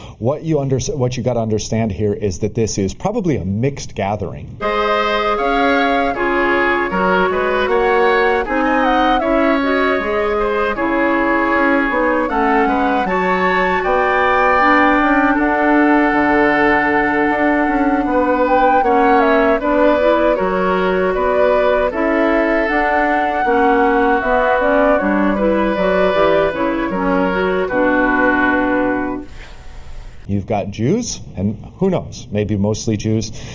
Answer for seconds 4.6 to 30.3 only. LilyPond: <<
  \new Staff \with { instrumentName = "flute" } { \time 4/4 \tempo 4 = 78 dis''4 f''4 cis''2 | fis''4 gis''8 fis''8 e''8 dis''4. | cis''2 fis''4 a''4 | g''2 fis''2~ |
fis''2 g''8 fis''8 e''8 d''8~ | d''8 cis''4 d''4 e''4 fis''8~ | fis''4. e''8 d''8 cis''8 b'8 d''8~ | d''8 cis''4. b'2 | }
  \new Staff \with { instrumentName = "oboe" } { \time 4/4 c''4 cis''4 gis'4 ais'8 b'8 | cis''4 gis'16 dis''8. cis''4. c''8 | gis'2 a'8 b'8 cis''4 | d''2 a'2~ |
a'4. b'4 cis''4 b'8~ | b'8 ais'4 b'4 a'4.~ | a'8 fis'2~ fis'8 b'4~ | b'4 ais'4 fis'2 | }
  \new Staff \with { instrumentName = "clarinet" } { \time 4/4 gis'2 f'4 fis'4~ | fis'4 dis'4 e'8 fis'8 gis'4 | e'4. dis'8 cis'4 fis'4~ | fis'4 d'2.~ |
d'2~ d'8 cis'4 d'8 | e'8 fis'2 e'4 d'8~ | d'8 cis'4 b8 cis'8 d'8 e'8 fis'8 | g'8 e'8 cis'8 fis'8 d'2 | }
  \new Staff \with { instrumentName = "bassoon" } { \time 4/4 gis4 cis'4 cis4 fis8 gis8 | ais4 c'4 cis'4 gis4 | cis4 cis'8 b8 a8 gis8 fis4 | b4. cis'8 d'4 d4~ |
d8 d'8 cis'8 b4 ais4 b8~ | b8 fis4 b4 cis'4 d'8~ | d'8 ais4 b4 g4 fis8 | e8 cis8 fis4 b,2 | }
>>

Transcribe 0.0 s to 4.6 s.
What you under, what you got to understand here is that this is probably a mixed gathering.